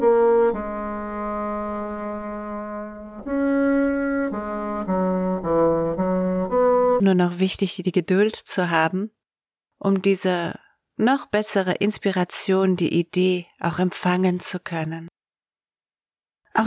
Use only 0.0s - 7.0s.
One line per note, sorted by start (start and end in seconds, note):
0.00 0.52 A#3
0.52 3.23 G#3
3.24 4.31 C#4
4.31 4.85 G#3
4.86 5.40 F#3
5.42 5.96 E3
5.96 6.48 F#3
6.48 7.00 B3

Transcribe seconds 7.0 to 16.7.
nur noch wichtig, die Geduld zu haben, um diese noch bessere Inspiration, die Idee auch empfangen zu können. Auch